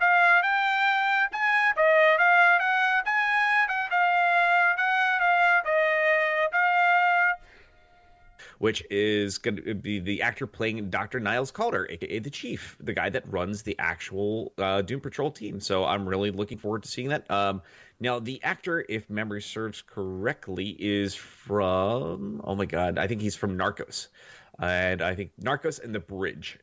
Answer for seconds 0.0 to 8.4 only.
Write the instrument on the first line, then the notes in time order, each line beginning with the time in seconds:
trumpet
0.00 F5
0.42 G5
1.32 G#5
1.76 D#5
2.18 F5
2.59 F#5
3.05 G#5
3.68 F#5
3.90 F5
4.77 F#5
5.20 F5
5.64 D#5
6.52 F5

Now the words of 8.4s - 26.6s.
which is going to be the actor playing Dr. Niles Caulder, aka the Chief, the guy that runs the actual uh, Doom Patrol team. So I'm really looking forward to seeing that. Um, now, the actor, if memory serves correctly, is from oh my god, I think he's from Narcos and I think Narcos and The Bridge.